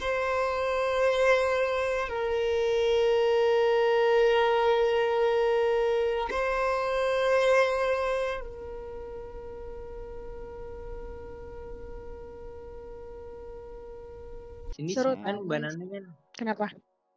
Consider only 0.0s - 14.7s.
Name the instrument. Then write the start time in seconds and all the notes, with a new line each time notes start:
violin
0.00 C5
2.08 A#4
6.30 C5
8.40 A#4